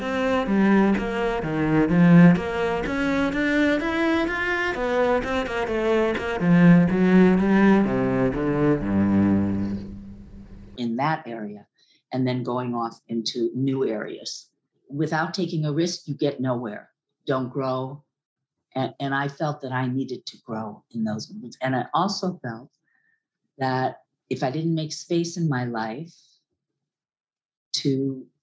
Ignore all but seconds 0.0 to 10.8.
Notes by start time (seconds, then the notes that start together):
0.00 C4
0.46 G3
0.97 A#3
1.42 D#3
1.89 F3
2.35 A#3
2.86 C#4
3.32 D4
3.80 E4
4.27 F4
4.74 B3
5.23 C4
5.46 A#3
5.67 A3
6.17 A#3
6.39 F3
6.90 F#3
7.38 G3
7.84 C3
8.34 D3
8.81 G2